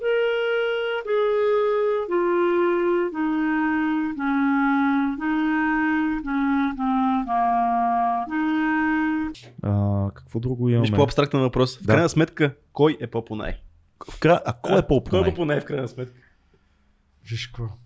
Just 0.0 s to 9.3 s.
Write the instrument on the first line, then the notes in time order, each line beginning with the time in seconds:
clarinet
0.00 A#4
1.04 G#4
2.07 F4
3.10 D#4
4.15 C#4
5.17 D#4
6.22 C#4
6.74 C4
7.25 A#3
8.26 D#4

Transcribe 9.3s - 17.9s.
А, какво друго имаме? Виж по-абстрактен въпрос. В Да. крайна сметка, кой е Папунай? В кра... А кой е по Кой е Папунай в крайна сметка? Виж какво.